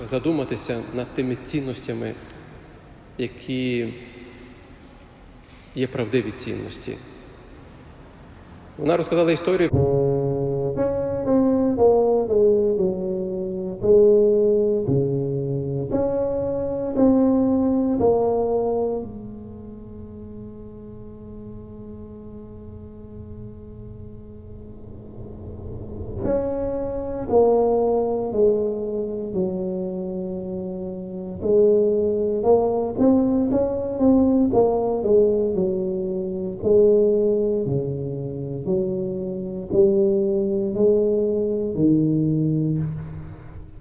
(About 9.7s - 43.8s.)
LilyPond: \new Staff \with { instrumentName = "tuba" } { \time 4/4 \tempo 4 = 58 cis4 cis'8 c'8 ais8 gis8 fis4 | gis4 cis4 cis'4 c'4 | ais4 gis2.~ | gis1 |
cis'4 ais4 gis4 fis4~ | fis4 gis4 ais8 c'8 cis'8 c'8 | ais8 gis8 fis4 gis4 cis4 | fis4 g4 gis4 dis4 | }